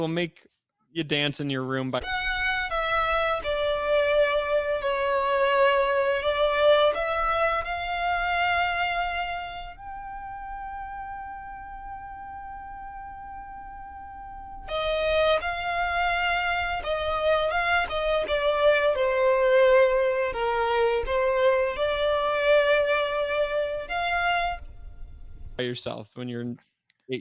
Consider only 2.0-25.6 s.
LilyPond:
\new Staff \with { instrumentName = "violin" } { \time 4/4 \tempo 4 = 85 fis''4 e''4 d''2 | cis''2 d''4 e''4 | f''2. g''4~ | g''1~ |
g''2 dis''4 f''4~ | f''4 dis''4 f''8 dis''8 d''4 | c''2 ais'4 c''4 | d''2. f''4 | }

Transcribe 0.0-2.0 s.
will make you dance in your room by